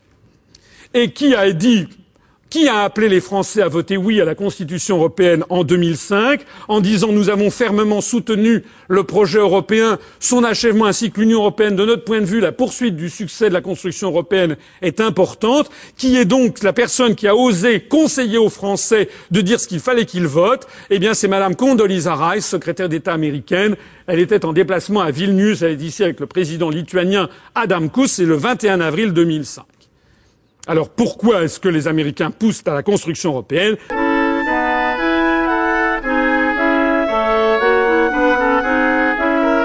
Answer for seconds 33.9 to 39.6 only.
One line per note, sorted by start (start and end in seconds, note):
33.90 34.44 C#4
33.90 34.46 E4
33.90 34.42 A4
33.90 34.97 A5
34.44 34.97 B3
34.44 34.97 D#4
34.44 35.49 B4
34.97 36.01 E4
34.97 36.02 E4
34.97 35.45 G#5
35.45 36.01 A4
35.45 35.97 F#5
36.01 36.54 C4
36.01 36.56 D#4
36.01 37.07 G#4
36.01 36.53 G#5
36.54 37.06 C#4
36.54 37.07 E4
36.54 37.59 E5
37.07 37.59 A3
37.07 37.60 A4
37.07 38.11 C#5
37.59 38.11 A#3
37.59 37.86 F#4
37.59 39.15 F#5
37.86 38.09 E4
38.09 38.62 B3
38.09 38.35 D4
38.09 38.37 B4
38.36 38.62 C#4
38.36 38.62 A4
38.62 39.15 C4
38.62 39.16 D#4
38.62 39.40 G#4
39.17 39.65 C#4
39.17 39.65 E4
39.17 39.65 E5
39.42 39.65 A#4